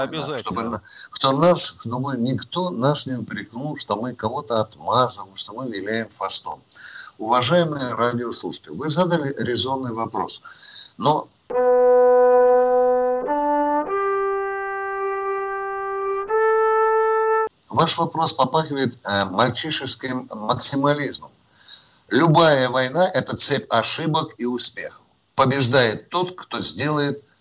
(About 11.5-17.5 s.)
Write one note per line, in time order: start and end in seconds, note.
11.50 13.26 B3
13.26 13.86 D4
13.87 16.27 G4
16.28 17.47 A4